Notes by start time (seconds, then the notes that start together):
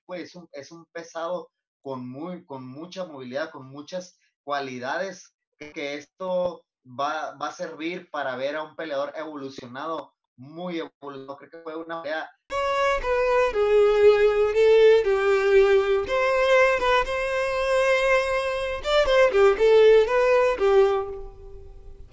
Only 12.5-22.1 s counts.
12.50 C#5
13.02 B4
13.53 G#4
14.54 A4
15.04 G4
16.07 C5
16.79 B4
17.05 C5
18.83 D5
19.05 C5
19.31 G4
19.58 A4
20.07 B4
20.58 G4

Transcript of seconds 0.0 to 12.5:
es un, es un pesado con, muy, con mucha movilidad, con muchas cualidades, que, esto va, va, a servir para ver a un peleador evolucionado, muy evolucionado. Creo que fue una pelea